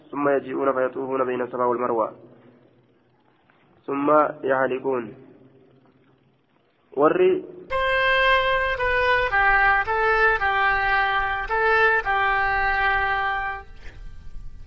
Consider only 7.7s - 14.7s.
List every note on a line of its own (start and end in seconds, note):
7.70 8.78 C5
8.78 9.30 B4
9.30 9.84 G4
9.86 10.39 A4
10.39 11.47 G4
11.48 12.02 A4
12.04 13.66 G4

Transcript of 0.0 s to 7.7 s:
ثم يجيئون فيطوفون بين الصفا والمروة. ثم يهلكون وري